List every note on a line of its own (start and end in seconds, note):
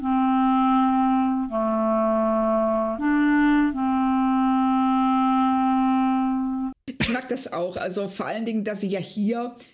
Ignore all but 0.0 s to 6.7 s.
0.00 1.49 C4
1.49 2.98 A3
2.98 3.72 D4
3.72 6.72 C4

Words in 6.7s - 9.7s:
Ich mag das auch. Also vor allen Dingen, dass sie ja hier